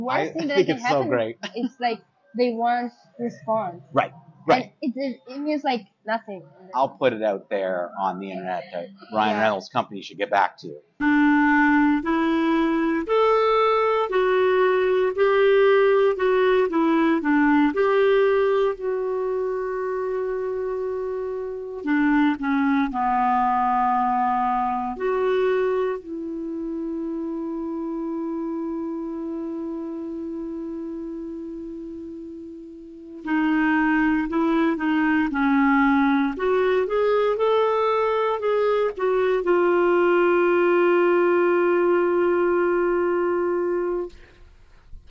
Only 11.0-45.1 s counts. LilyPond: \new Staff \with { instrumentName = "clarinet" } { \time 4/4 \tempo 4 = 58 d'4 e'4 a'4 fis'4 | g'4 fis'8 e'8 d'8 g'4 fis'8~ | fis'2~ fis'8 d'8 cis'8 b8~ | b4. fis'4 e'4.~ |
e'1~ | e'4. dis'4 e'8 dis'8 cis'8~ | cis'8 fis'8 gis'8 a'4 gis'8 fis'8 f'8~ | f'1 | }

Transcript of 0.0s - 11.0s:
worst I thing that think can it's so happen. great. It's like they want response. right, right. And it, it, it means like nothing. I'll put it out there on the internet that Ryan Yeah. Reynolds' company should get back to you.